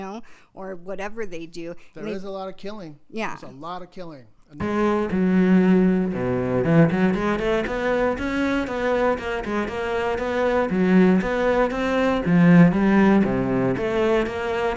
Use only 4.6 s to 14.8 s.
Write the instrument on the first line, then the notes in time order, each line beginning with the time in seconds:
cello
4.60 G#3
5.11 F#3
6.14 B2
6.64 E3
6.91 F#3
7.14 G#3
7.39 A3
7.66 B3
8.18 C#4
8.67 B3
9.18 A#3
9.44 G#3
9.67 A#3
10.18 B3
10.70 F#3
11.21 B3
11.70 C4
12.25 F3
12.72 G3
13.24 C3
13.77 A3
14.26 A#3